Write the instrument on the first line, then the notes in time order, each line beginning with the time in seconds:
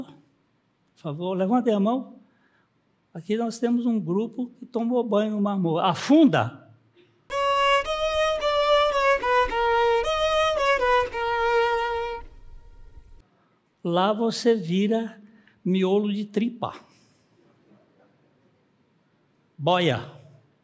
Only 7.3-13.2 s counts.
violin
7.30 C#5
7.84 D#5
8.41 D5
8.92 C#5
9.21 B4
9.50 A#4
10.03 D#5
10.57 C#5
10.79 B4
11.12 A#4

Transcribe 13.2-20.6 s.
Lá você vira miolo de tripa. Boia.